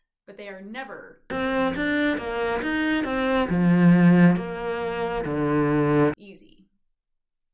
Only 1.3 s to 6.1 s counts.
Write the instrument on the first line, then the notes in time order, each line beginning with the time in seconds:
cello
1.30 C4
1.75 D4
2.17 A#3
2.62 D#4
3.04 C4
3.49 F3
4.36 A#3
5.25 D3